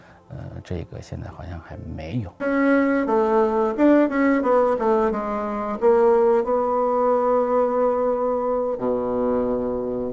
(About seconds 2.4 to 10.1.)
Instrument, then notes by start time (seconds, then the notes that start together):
bassoon
2.40 C#4
3.06 A3
3.77 D4
4.09 C#4
4.42 B3
4.78 A3
5.11 G#3
5.80 A#3
6.44 B3
8.78 B2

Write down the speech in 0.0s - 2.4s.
呃，这个现在好像还没有。